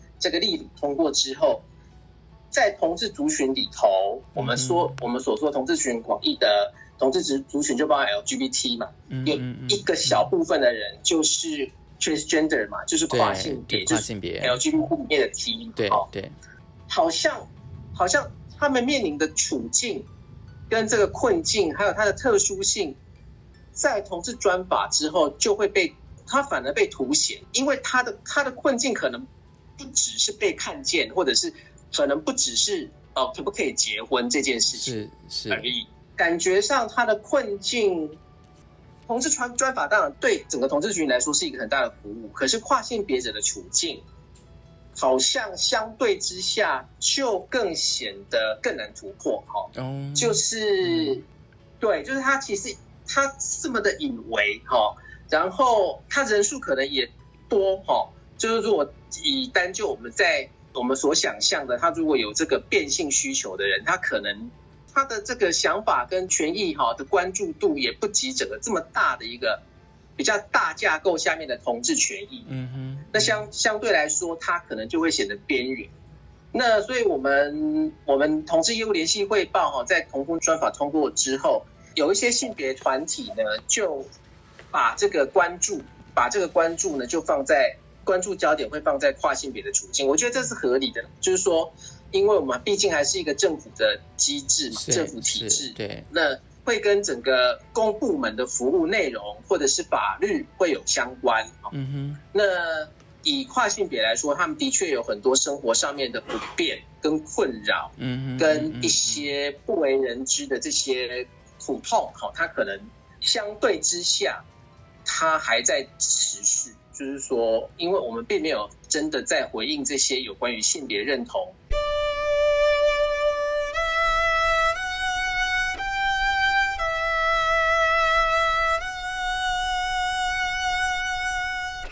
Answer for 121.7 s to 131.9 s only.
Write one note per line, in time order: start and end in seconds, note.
121.72 123.73 D5
123.73 124.75 E5
124.75 125.76 F#5
125.77 126.78 G5
126.78 128.80 E5
128.80 131.85 F#5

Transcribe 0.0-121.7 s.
这个立法通过之后，在同志族群里头，我们说、我们所说同志群广义的同志族族群就包含 LGBT 嘛，有一个小部分的人就是 transgender 嘛，就是跨性别，就是跨性别。LGBT 里面的 T，对哦，对，好像好像他们面临的处境跟这个困境，还有它的特殊性，在同志专法之后就会被他反而被凸显，因为他的他的困境可能不只是被看见，或者是可能不只是呃可不可以结婚这件事情是是，而已，感觉上他的困境。同志专专法当然对整个同志群来说是一个很大的鼓舞，可是跨性别者的处境，好像相对之下就更显得更难突破哈、哦，就是对，就是他其实他这么的隐为哈、然后他人数可能也多哈、就是如果以单就我们在我们所想象的，他如果有这个变性需求的人，他可能他的这个想法跟权益哈的关注度也不及整个这么大的一个比较大架构下面的同志权益。嗯哼，那相相对来说，他可能就会显得边缘。那所以我们我们同志业务联系汇报哈，在同婚专法通过之后，有一些性别团体呢，就把这个关注，把这个关注呢，就放在关注焦点会放在跨性别的处境。我觉得这是合理的，就是说，因为我们毕竟还是一个政府的机制嘛，政府体制，对，那会跟整个公部门的服务内容或者是法律会有相关。嗯哼，那以跨性别来说，他们的确有很多生活上面的不便跟困扰，嗯哼，跟一些不为人知的这些苦痛，好，它可能相对之下，它还在持续。就是说，因为我们并没有真的在回应这些有关于性别认同